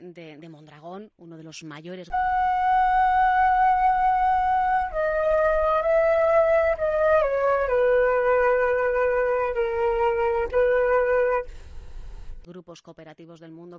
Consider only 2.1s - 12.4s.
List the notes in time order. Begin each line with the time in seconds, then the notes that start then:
2.10 F#5
4.91 D#5
5.82 E5
6.77 D#5
7.21 C#5
7.68 B4
9.54 A#4
10.51 B4